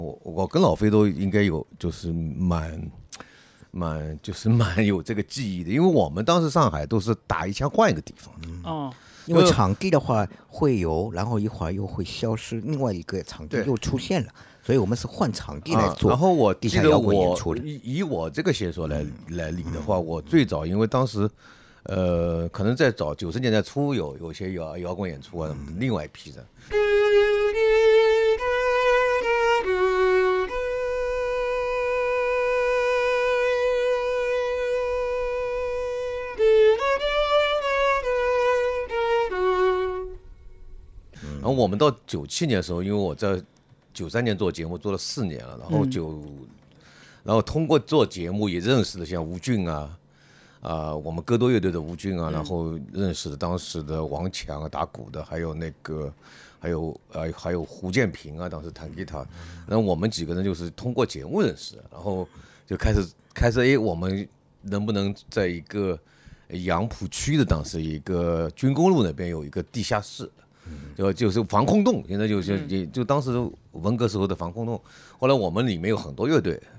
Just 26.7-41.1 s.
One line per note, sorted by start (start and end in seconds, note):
26.71 27.53 G#4
27.53 28.37 A4
28.38 29.21 B4
29.21 29.63 A#4
29.64 30.48 F#4
30.49 36.36 B4
36.38 36.78 A4
36.78 36.99 C#5
36.99 37.61 D5
37.61 38.02 C#5
38.02 38.86 B4
38.89 39.30 A#4
39.30 40.14 F#4